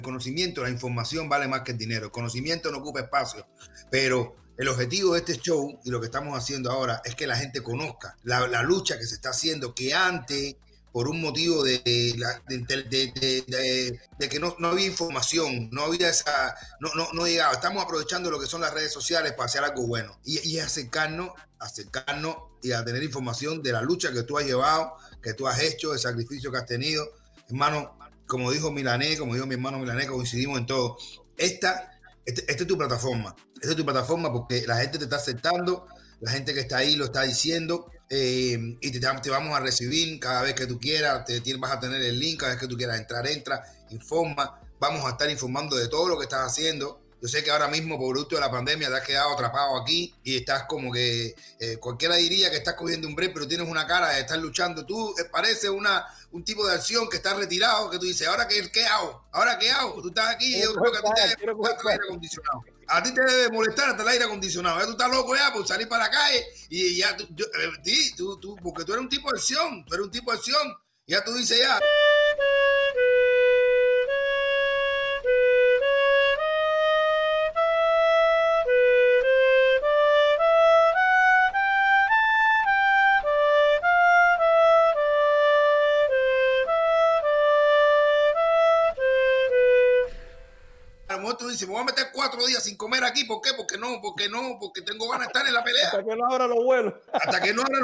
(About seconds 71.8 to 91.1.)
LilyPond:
\new Staff \with { instrumentName = "clarinet" } { \time 4/4 \tempo 4 = 105 d''4 cis''4 b'2 | cis''2 b'4 cis''4 | dis''2 e''2 | b'4 c''4 d''4 e''4 |
fis''4 g''4 a''4 g''4 | d''4 f''4 e''4 d''4~ | d''4 c''4 e''4 d''4~ | d''4 e''4 c''4 b'4 | }